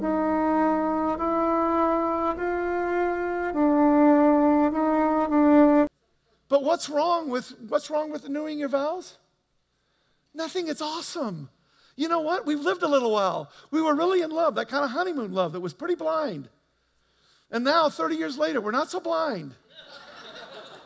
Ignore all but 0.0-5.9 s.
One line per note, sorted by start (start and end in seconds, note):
0.00 1.18 D#4
1.18 2.35 E4
2.36 3.53 F4
3.53 4.71 D4
4.71 5.29 D#4
5.29 5.87 D4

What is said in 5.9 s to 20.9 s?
But what's wrong with what's wrong with renewing your vows? Nothing. It's awesome. You know what? We've lived a little while. We were really in love, that kind of honeymoon love that was pretty blind. And now, 30 years later, we're not so blind.